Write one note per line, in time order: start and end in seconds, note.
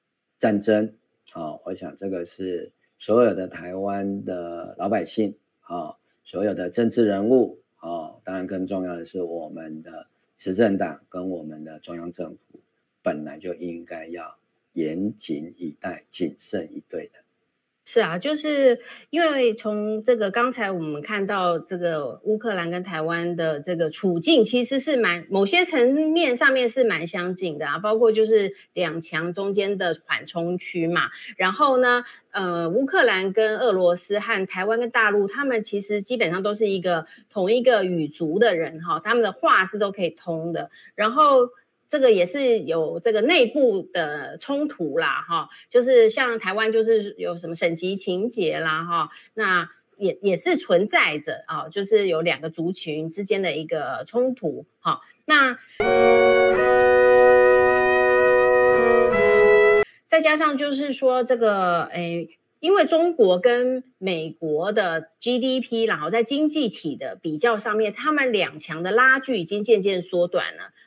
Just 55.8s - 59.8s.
55.80 56.54 A#3
55.80 59.12 F#4
55.80 56.54 C#5
55.80 56.53 F#5
56.54 58.75 B3
56.54 59.83 B4
56.54 59.11 D#5
58.75 59.12 A#3
59.11 59.83 G#3
59.11 59.83 G#4
59.11 59.83 E5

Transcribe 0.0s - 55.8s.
战争？好、哦，我想这个是所有的台湾的老百姓，啊、哦。所有的政治人物，哦，当然更重要的是我们的执政党跟我们的中央政府，本来就应该要严谨以待、谨慎以对的。是啊，就是因为从这个刚才我们看到这个乌克兰跟台湾的这个处境，其实是蛮某些层面上面是蛮相近的啊，包括就是两强中间的缓冲区嘛。然后呢，呃，乌克兰跟俄罗斯和台湾跟大陆，他们其实基本上都是一个同一个语族的人哈，他们的话是都可以通的。然后。这个也是有这个内部的冲突啦，哈，就是像台湾就是有什么省级情节啦，哈，那也也是存在着啊，就是有两个族群之间的一个冲突，哈，那